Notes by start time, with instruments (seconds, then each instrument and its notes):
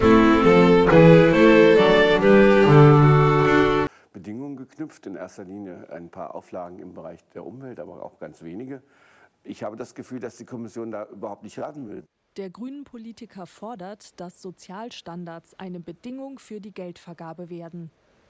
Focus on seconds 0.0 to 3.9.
0.00 double bass A3, viola C4, violin E4, clarinet A4
0.43 double bass F3, violin A4
0.88 double bass E3, viola E4, violin G#4, clarinet B4
1.32 double bass A3, violin A4, clarinet C5
1.76 double bass F#3, viola D4, clarinet D5
2.20 double bass G3, violin G4, clarinet B4
2.65 double bass D3, clarinet A4
3.01 violin F#4
3.45 double bass D4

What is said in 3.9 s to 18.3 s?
Bedingungen geknüpft. In erster Linie ein paar Auflagen im Bereich der Umwelt, aber auch ganz wenige. Ich habe das Gefühl, dass die Kommission da überhaupt nicht raten will. Der grünen Politiker fordert, dass Sozialstandards eine Bedingung für die Geldvergabe werden.